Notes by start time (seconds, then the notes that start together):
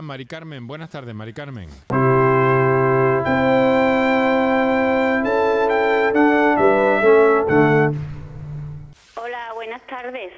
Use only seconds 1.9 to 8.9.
1.90 C3 E4 G4 C5
3.24 C4 C5 G5
5.23 C#4 A4 A5
5.69 G5
6.12 D4 F#5
6.56 G3 B4 E5
7.00 A3 C#4 A4
7.47 D3 A3 F#5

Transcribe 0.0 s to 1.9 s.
Mari Carmen, buenas tardes, Mari Carmen.